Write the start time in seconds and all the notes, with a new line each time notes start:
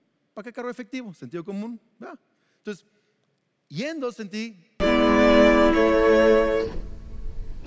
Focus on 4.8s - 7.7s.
4.80 G#3 B3 E4 D5
5.74 A3 C#5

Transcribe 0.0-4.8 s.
¿para qué cargo efectivo? Sentido común, Entonces, yendo sentí